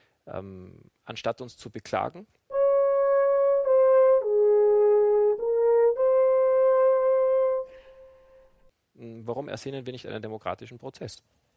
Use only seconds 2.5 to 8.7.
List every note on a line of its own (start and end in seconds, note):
2.50 3.64 C#5
3.64 4.22 C5
4.22 5.37 G#4
5.38 5.96 A#4
5.96 7.69 C5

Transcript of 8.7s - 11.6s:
warum ersehnen wir nicht einen demokratischen Prozess?